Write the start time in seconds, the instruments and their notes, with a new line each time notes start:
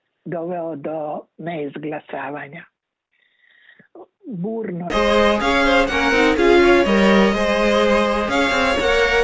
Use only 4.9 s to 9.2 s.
4.90 cello G#3, viola G#4, violin C5 D#5
5.40 cello C#4, violin C#5 F5
5.64 violin C5
5.86 cello A#3, viola C#4, violin A#4 F#5
6.11 cello C4, viola D#4
6.36 cello C#4, viola F4, violin G#4 F5
6.62 violin C#5
6.84 cello G3, viola A#4, violin D#5
7.32 cello G#3, viola G#4, violin C5
8.28 cello C#4, violin C#5 F5
8.50 cello C4
8.79 cello A#3, viola A#4, violin F#5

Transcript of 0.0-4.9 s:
doveo do neizglasavanja. Burno